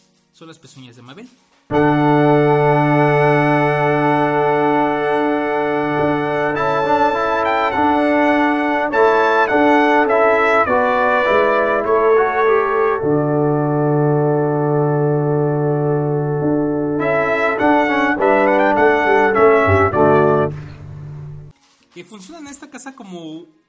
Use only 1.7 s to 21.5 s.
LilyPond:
<<
  \new Staff \with { instrumentName = "trumpet" } { \time 4/4 \tempo 4 = 102 fis''1~ | fis''1~ | fis''16 a''4. g''8 fis''4.~ fis''16~ | fis''16 a''4 fis''4 e''4 d''8.~ |
d''4~ d''16 cis''2 d''8.~ | d''1~ | d''2 e''4 fis''4 | e''8 fis''16 g''16 fis''4 e''4 d''4 | }
  \new Staff \with { instrumentName = "horn" } { \time 4/4 a'1~ | a'1~ | a'1~ | a'16 cis''4 a'2 b'8.~ |
b'4~ b'16 a'2~ a'8.~ | a'1~ | a'1 | b'4 a'4. g'8 fis'4 | }
  \new Staff \with { instrumentName = "trombone" } { \time 4/4 d'1~ | d'1~ | d'16 e'8 d'8 e'4 d'4.~ d'16~ | d'16 e'4 d'4 e'4 fis'8.~ |
fis'16 e'4. fis'8 g'4 fis'8.~ | fis'1~ | fis'2 e'4 d'8 cis'8 | d'2 cis'4 a4 | }
  \new Staff \with { instrumentName = "tuba" } { \time 4/4 d1~ | d2.~ d16 d'8.~ | d'16 cis'2 d'4.~ d'16~ | d'16 a4 d'4 cis'4 b8.~ |
b16 gis4 a2 d8.~ | d1~ | d4 d'4 cis'4 d'4 | g4 a8 g8 a8 g,8 d4 | }
>>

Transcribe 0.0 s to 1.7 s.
son las pezuñas de Mabel.